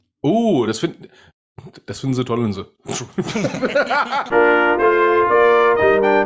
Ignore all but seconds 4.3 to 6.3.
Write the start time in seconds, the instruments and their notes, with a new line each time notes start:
4.30 tuba A#3, trombone D4, horn F4, trumpet A#4
4.78 tuba A3, trombone F4, trumpet C5
5.29 tuba A#3, horn A#4, trumpet D5
5.75 tuba G3, trombone D#4, trumpet D#5
6.02 trombone D4, trumpet G5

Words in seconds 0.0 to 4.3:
Oh, das finde das finden sie toll und so.